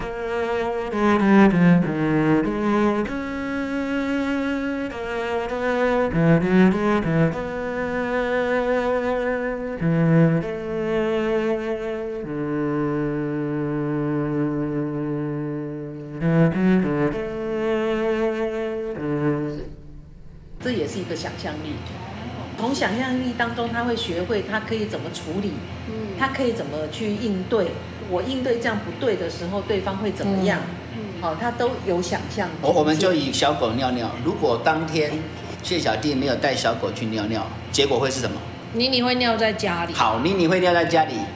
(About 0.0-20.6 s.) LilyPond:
\new Staff \with { instrumentName = "cello" } { \time 4/4 \tempo 4 = 98 ais4. gis8 g8 f8 dis4 | gis4 cis'2. | ais4 b4 e8 fis8 gis8 e8 | b1 |
e4 a2. | d1~ | d2~ d8 e8 fis8 d8 | a2. d4 | }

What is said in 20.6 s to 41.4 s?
这也是一个想象力。从想象力当中，他会学会他可以怎么处理，嗯，他可以怎么去应对。我应对这样不对的时候，对方会怎么样？嗯，好，他都有想象。我我们就以小狗尿尿，如果当天谢小弟没有带小狗去尿尿，结果会是什么？妮妮会尿在家里。好，妮妮会尿在家里，